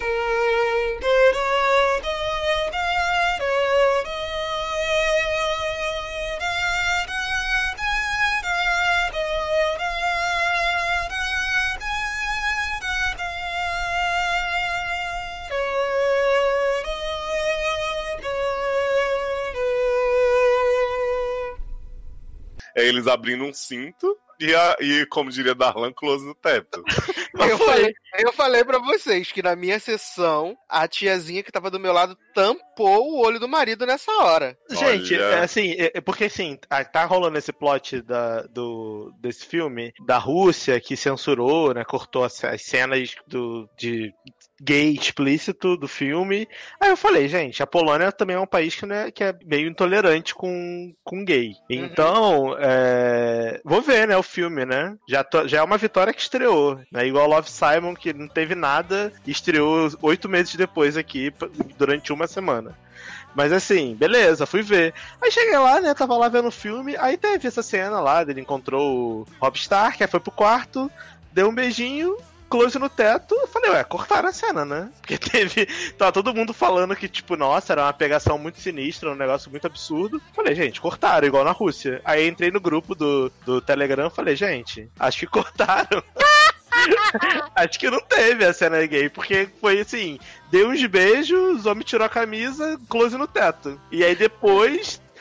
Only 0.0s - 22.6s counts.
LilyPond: \new Staff \with { instrumentName = "violin" } { \time 4/4 \tempo 4 = 89 ais'4. c''8 cis''4 dis''4 | f''4 cis''4 dis''2~ | dis''4. f''4 fis''4 gis''8~ | gis''8 f''4 dis''4 f''4.~ |
f''8 fis''4 gis''4. fis''8 f''8~ | f''2. cis''4~ | cis''4 dis''2 cis''4~ | cis''4 b'2. | }